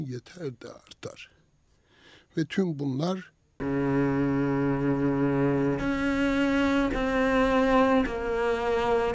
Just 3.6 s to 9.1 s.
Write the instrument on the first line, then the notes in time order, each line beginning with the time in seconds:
cello
3.60 C#3
5.79 C#4
6.93 C4
8.05 A#3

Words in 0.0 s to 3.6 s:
yeter de artar. Ve tüm bunlar